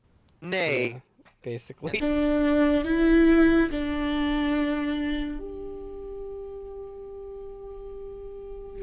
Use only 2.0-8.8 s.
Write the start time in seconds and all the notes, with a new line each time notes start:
2.00 D4
2.84 E4
3.71 D4
5.39 G4